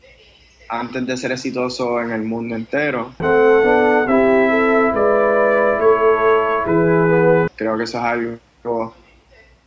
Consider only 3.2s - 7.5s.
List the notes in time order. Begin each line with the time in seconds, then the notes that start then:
3.20 A3 C4 A4 F#5
3.62 B3 D4
4.07 C4 E4 G4 E5
4.49 A4
4.93 G#3 B4 D5
5.78 A3 A4 C#5
6.64 E3 G#4 B4
7.07 B3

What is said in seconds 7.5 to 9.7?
Creo que eso es algo